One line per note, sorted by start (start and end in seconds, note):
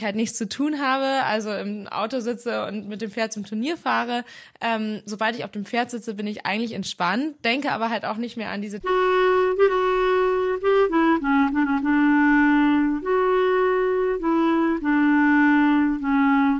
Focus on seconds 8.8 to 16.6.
8.83 9.56 F#4
9.56 9.68 G4
9.68 10.58 F#4
10.61 10.89 G4
10.89 11.19 E4
11.19 11.49 C#4
11.51 11.64 D4
11.64 11.79 C#4
11.82 13.02 D4
13.02 14.19 F#4
14.19 14.79 E4
14.81 15.99 D4
15.99 16.59 C#4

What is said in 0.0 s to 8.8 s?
halt nichts zu tun habe, also im Auto sitze und mit dem Pferd zum Turnier fahre. Ähm, sobald ich auf dem Pferd sitze, bin ich eigentlich entspannt, denke aber halt auch nicht mehr an diese